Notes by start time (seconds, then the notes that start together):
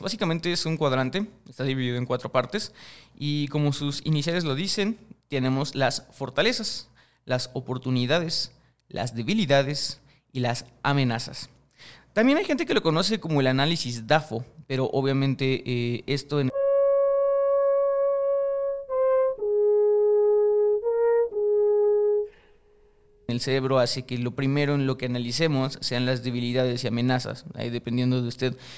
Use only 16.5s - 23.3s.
16.50 C#5
18.88 C5
19.38 G#4
20.82 A#4
21.31 G#4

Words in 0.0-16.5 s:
Básicamente es un cuadrante, está dividido en cuatro partes y como sus iniciales lo dicen, tenemos las fortalezas, las oportunidades, las debilidades y las amenazas. También hay gente que lo conoce como el análisis DAFO, pero obviamente eh, esto en